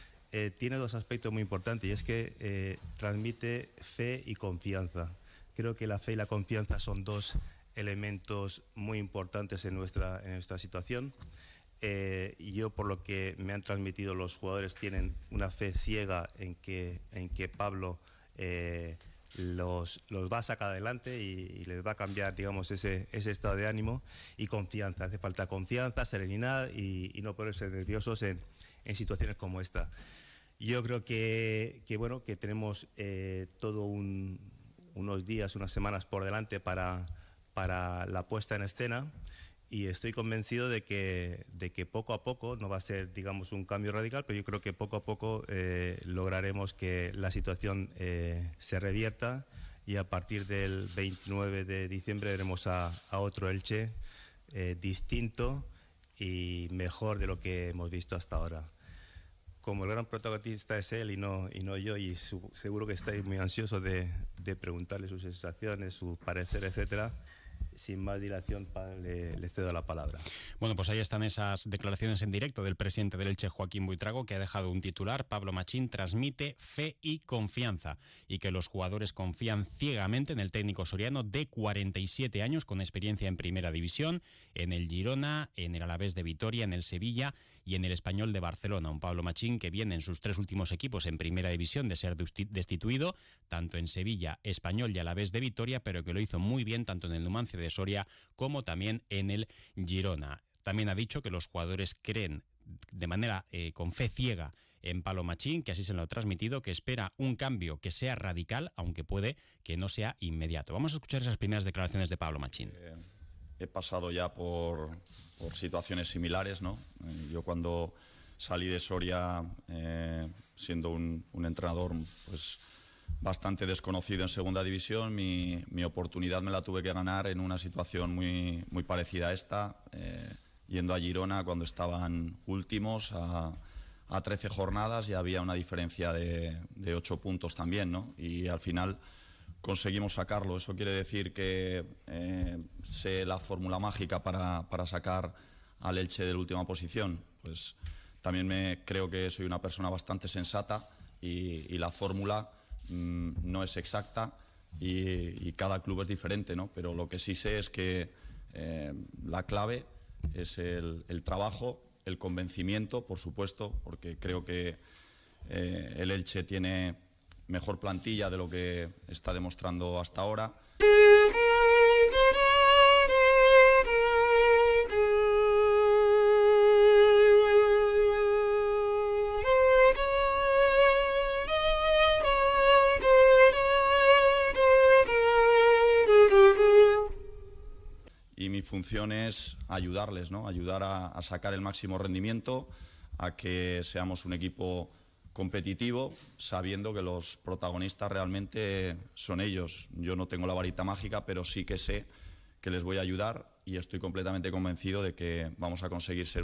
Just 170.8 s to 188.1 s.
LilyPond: \new Staff \with { instrumentName = "violin" } { \time 4/4 \tempo 4 = 118 gis'4 ais'4. c''8 cis''4~ | cis''8 c''4. ais'2 | gis'1~ | gis'1~ |
gis'4 c''4 cis''2~ | cis''4 dis''4. cis''4. | c''4 cis''2 c''4 | ais'2 gis'8 g'8 gis'4 | }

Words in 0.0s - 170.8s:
Eh, tiene dos aspectos muy importantes y es que eh, transmite fe y confianza. Creo que la fe y la confianza son dos elementos muy importantes en nuestra, en nuestra situación. Eh, yo, por lo que me han transmitido los jugadores, tienen una fe ciega en que, en que Pablo eh, los, los, va a sacar adelante y, les va a cambiar, digamos, ese, ese, estado de ánimo y confianza. Hace falta confianza, serenidad y, y no ponerse nerviosos en, en, situaciones como esta. Yo creo que, que bueno, que tenemos eh, todo un, unos días, unas semanas por delante para, para la puesta en escena y estoy convencido de que, de que poco a poco, no va a ser digamos un cambio radical, pero yo creo que poco a poco eh, lograremos que la situación eh, se revierta y a partir del 29 de diciembre veremos a, a otro Elche eh, distinto y mejor de lo que hemos visto hasta ahora. Como el gran protagonista es él y no, y no yo, y su, seguro que estáis muy ansiosos de, de preguntarle sus sensaciones, su parecer, etcétera sin más dilación le, le, cedo la palabra. Bueno, pues ahí están esas declaraciones en directo del presidente del Elche, Joaquín Buitrago, que ha dejado un titular. Pablo Machín transmite fe y confianza y que los jugadores confían ciegamente en el técnico soriano de 47 años con experiencia en primera división, en el Girona, en el Alavés de Vitoria, en el Sevilla y en el Español de Barcelona. Un Pablo Machín que viene en sus tres últimos equipos en primera división de ser destituido, tanto en Sevilla, Español y Alavés de Vitoria, pero que lo hizo muy bien tanto en el Numancia de Soria como también en el Girona. También ha dicho que los jugadores creen de manera eh, con fe ciega en Palomachín, que así se lo ha transmitido, que espera un cambio que sea radical, aunque puede que no sea inmediato. Vamos a escuchar esas primeras declaraciones de Pablo Machín. Eh, he pasado ya por, situaciones similares, ¿no? Eh, yo cuando salí de Soria siendo un, un entrenador, pues bastante desconocido en segunda división. Mi, mi, oportunidad me la tuve que ganar en una situación muy, muy parecida a esta, eh, yendo a Girona cuando estaban últimos a, a 13 jornadas y había una diferencia de, de 8 puntos también, ¿no? Y al final conseguimos sacarlo. Eso quiere decir que eh, sé la fórmula mágica para, para sacar al Elche de la última posición. Pues también me creo que soy una persona bastante sensata y, y la fórmula Mm, no es exacta y, cada club es diferente, ¿no? Pero lo que sí sé es que eh, la clave es el, trabajo, el convencimiento, por supuesto, porque creo que eh, el Elche tiene mejor plantilla de lo que está demostrando hasta ahora